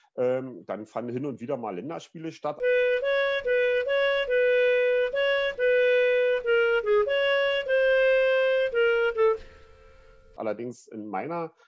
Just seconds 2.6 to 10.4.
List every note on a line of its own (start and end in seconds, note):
2.60 3.01 B4
3.01 3.44 C#5
3.44 3.85 B4
3.85 4.27 C#5
4.27 5.12 B4
5.12 5.54 C#5
5.58 6.42 B4
6.43 6.83 A#4
6.83 7.04 G#4
7.06 7.66 C#5
7.66 8.72 C5
8.72 9.14 A#4
9.15 9.36 A4